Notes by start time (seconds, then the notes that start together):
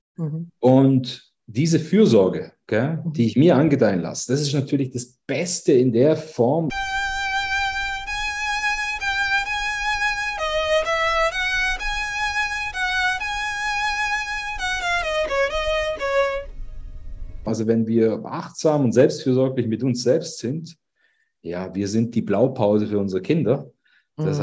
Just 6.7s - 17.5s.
6.70 G5
8.06 G#5
9.00 G5
9.45 G#5
10.38 D#5
10.85 E5
11.31 F#5
11.79 G#5
12.73 F#5
13.19 G#5
14.58 F#5
14.81 F5
15.03 D#5
15.29 C#5
15.50 D#5
15.99 C#5